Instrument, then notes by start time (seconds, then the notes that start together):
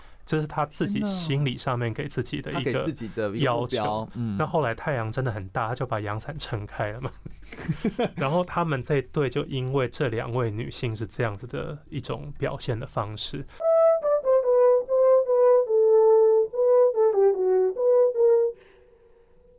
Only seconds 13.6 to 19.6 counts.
horn
13.60 E5
14.02 D5
14.23 C5
14.43 B4
14.88 C5
15.25 B4
15.66 A4
16.53 B4
16.94 A4
17.13 G4
17.33 F#4
17.76 B4
18.14 A#4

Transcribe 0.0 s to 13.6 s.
这是他自己心理上面给自己的一个自己的要求。嗯，那后来太阳真的很大，他就把阳伞撑开了嘛。然后他们这一对就因为这两位女性是这样子的一种表现的方式，